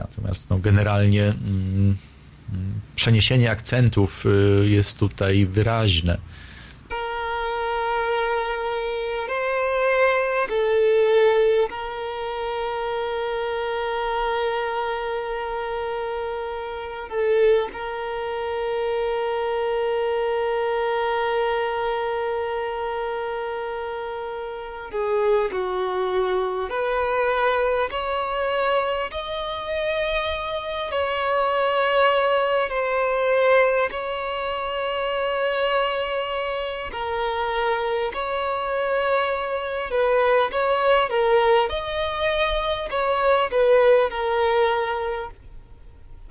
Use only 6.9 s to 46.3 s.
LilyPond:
\new Staff \with { instrumentName = "violin" } { \time 4/4 \tempo 4 = 50 ais'2 c''4 a'4 | ais'1~ | ais'8 a'8 ais'2.~ | ais'2. gis'8 fis'8~ |
fis'8 b'4 cis''4 dis''4. | cis''4. c''4 cis''4.~ | cis''4 ais'4 cis''4. b'8 | cis''8 ais'8 dis''4 cis''8 b'8 ais'4 | }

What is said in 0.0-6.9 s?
Natomiast no, generalnie mm, mm, przeniesienie akcentów y, jest tutaj wyraźne.